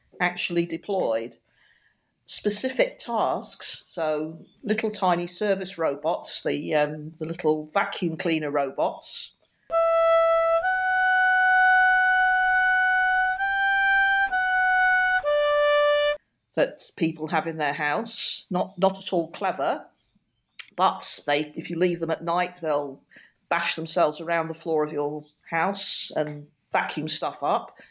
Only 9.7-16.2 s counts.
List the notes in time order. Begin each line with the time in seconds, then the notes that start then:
9.70 E5
10.61 F#5
13.37 G5
14.29 F#5
15.23 D5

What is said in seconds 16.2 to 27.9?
that people have in their house, not, not at all clever, but they, if you leave them at night, they'll bash themselves around the floor of your house and vacuum stuff up.